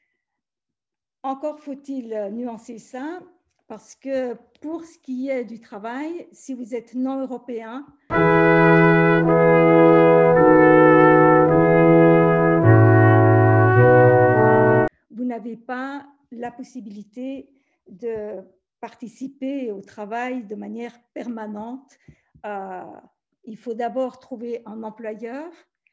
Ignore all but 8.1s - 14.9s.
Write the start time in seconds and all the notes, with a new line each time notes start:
8.10 E3 E4 G#4 B4
9.23 B3 E4 G#4
10.34 D#3 F#4 A4
11.47 E4 G#4
11.53 E3
12.62 A2 C#4 F#4
13.75 B2 B3 D#4
14.31 A3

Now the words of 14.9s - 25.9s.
vous n'avez pas la possibilité de participer au travail de manière permanente. Euh, il faut d'abord trouver un employeur